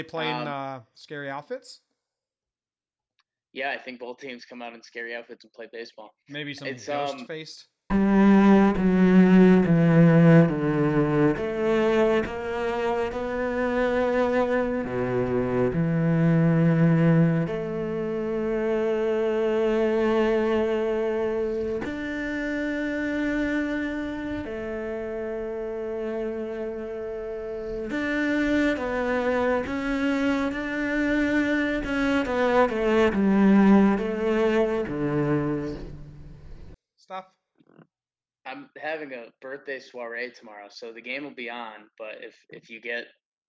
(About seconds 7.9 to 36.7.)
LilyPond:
\new Staff \with { instrumentName = "cello" } { \time 4/4 \tempo 4 = 69 g4 fis4 e4 d4 | a4 ais4 b2 | b,4 e2 a4~ | a1 |
d'2. a4~ | a2. d'4 | b4 cis'4 d'4. cis'8 | b8 a8 g4 a4 d4 | }